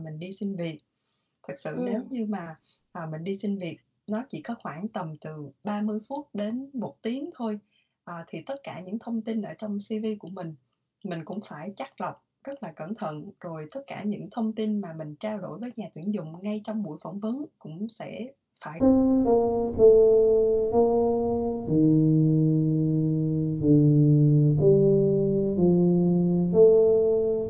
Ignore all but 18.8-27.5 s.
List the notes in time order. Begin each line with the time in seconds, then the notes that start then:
18.80 C4
19.24 A#3
19.77 A3
20.71 A#3
21.67 D#3
23.61 D3
24.60 G3
25.57 F3
26.52 A3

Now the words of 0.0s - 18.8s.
mình đi xin việc thật sự ừ. nếu như mà uh, mình đi xin việc nó chỉ có khoảng tầm từ 30 phút đến một tiếng thôi à, thì tất cả những thông tin ở trong CV của mình mình cũng phải chắc lọc rất là cẩn thận. Rồi tất cả những thông tin mà mình trao đổi với nhà tuyển dụng ngay trong buổi phỏng vấn cũng sẽ phải